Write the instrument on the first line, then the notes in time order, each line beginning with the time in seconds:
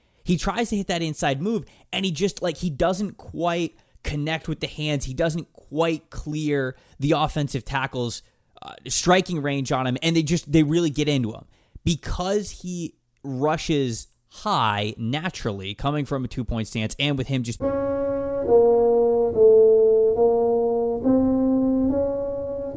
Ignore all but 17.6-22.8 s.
tuba
17.60 C#4
18.47 A#3
19.34 A3
20.15 A#3
21.03 C4
21.89 C#4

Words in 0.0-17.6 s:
he tries to hit that inside move, and he just like he doesn't quite connect with the hands. He doesn't quite clear the offensive tackles uh, striking range on him, and they just they really get into him because he rushes high naturally, coming from a two point stance, and with him just